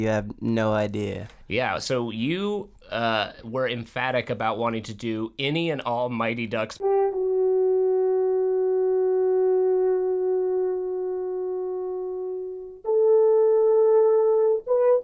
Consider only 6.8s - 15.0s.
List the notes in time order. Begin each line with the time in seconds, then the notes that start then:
6.80 G4
7.12 F#4
12.84 A4
14.66 B4